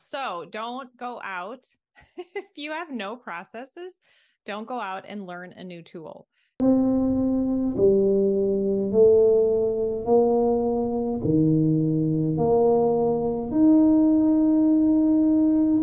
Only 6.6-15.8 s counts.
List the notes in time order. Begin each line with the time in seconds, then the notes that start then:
6.60 C4
7.76 G3
8.91 A3
10.05 A#3
11.24 D#3
12.37 A#3
13.51 D#4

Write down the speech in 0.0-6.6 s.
So don't go out. if you have no processes, don't go out and learn a new tool.